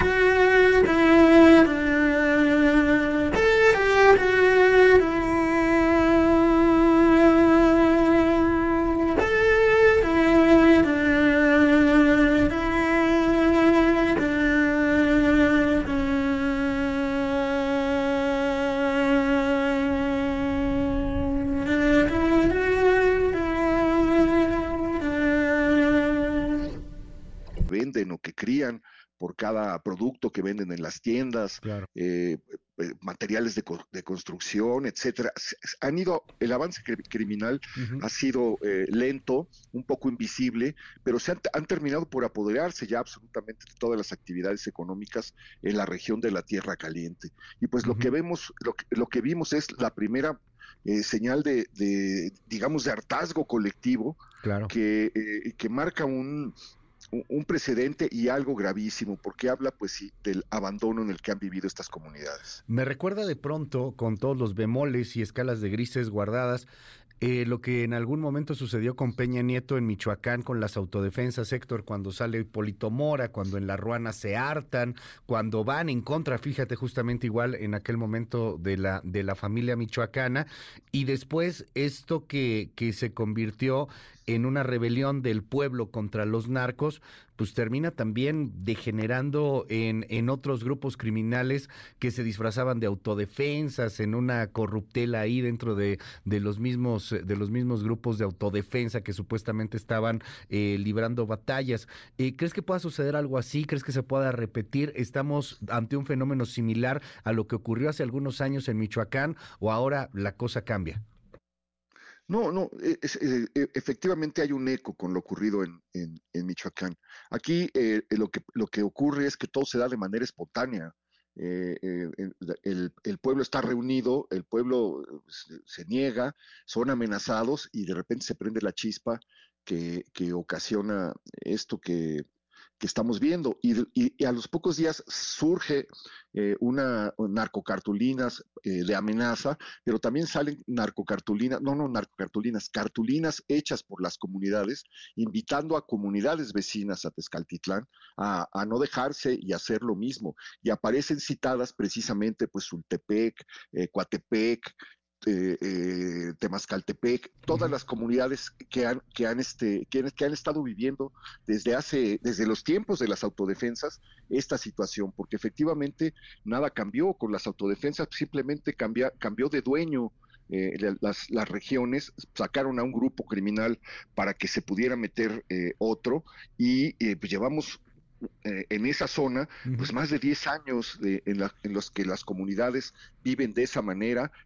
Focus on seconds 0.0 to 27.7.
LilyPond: \new Staff \with { instrumentName = "cello" } { \time 4/4 \tempo 4 = 72 fis'4 e'4 d'2 | a'8 g'8 fis'4 e'2~ | e'2. a'4 | e'4 d'2 e'4~ |
e'4 d'2 cis'4~ | cis'1~ | cis'2 d'8 e'8 fis'4 | e'2 d'2 | }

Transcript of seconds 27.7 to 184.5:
venden o que crían, por cada producto que venden en las tiendas, eh, eh, materiales de, de, construcción, etcétera. Han ido, el avance criminal ha sido eh, lento, un poco invisible, pero se han, terminado por apoderarse ya absolutamente de todas las actividades económicas en la región de la Tierra Caliente. Y pues lo que vemos, lo que, lo que vimos es la primera señal de, de, digamos, de hartazgo colectivo que, que marca un, un precedente y algo gravísimo, porque habla, pues sí, del abandono en el que han vivido estas comunidades. Me recuerda de pronto, con todos los bemoles y escalas de grises guardadas, eh, lo que en algún momento sucedió con Peña Nieto en Michoacán con las autodefensas, Héctor, cuando sale Hipólito Mora, cuando en la Ruana se hartan, cuando van en contra, fíjate, justamente igual en aquel momento de la, de la familia michoacana, y después esto que, que se convirtió en una rebelión del pueblo contra los narcos, pues termina también degenerando en, en otros grupos criminales que se disfrazaban de autodefensas, en una corruptela ahí dentro de, de los mismos, de los mismos grupos de autodefensa que supuestamente estaban eh, librando batallas. Eh, ¿Crees que pueda suceder algo así? ¿Crees que se pueda repetir? ¿Estamos ante un fenómeno similar a lo que ocurrió hace algunos años en Michoacán o ahora la cosa cambia? No, no, e, e, e, efectivamente hay un eco con lo ocurrido en, en, Michoacán. Aquí eh, lo, que, lo que ocurre es que todo se da de manera espontánea. Eh, eh, el, el, pueblo está reunido, el pueblo se, se, niega, son amenazados y de repente se prende la chispa que, que ocasiona esto que, que estamos viendo. Y, a los pocos días surge eh, una narcocartulinas eh, de amenaza, pero también salen narcocartulinas, no, no narcocartulinas, cartulinas hechas por las comunidades, invitando a comunidades vecinas a Tezcaltitlán a, no dejarse y hacer lo mismo. Y aparecen citadas precisamente pues Sultepec, eh, Coatepec, eh, eh, Temascaltepec, todas las comunidades que han, que han, este, que, han estado viviendo desde hace, desde los tiempos de las autodefensas, esta situación, porque efectivamente nada cambió con las autodefensas, simplemente cambia, cambió de dueño. Eh, las, las, regiones sacaron a un grupo criminal para que se pudiera meter eh, otro y pues llevamos eh, en esa zona, pues más de 10 años de, en, en, los que las comunidades viven de esa manera,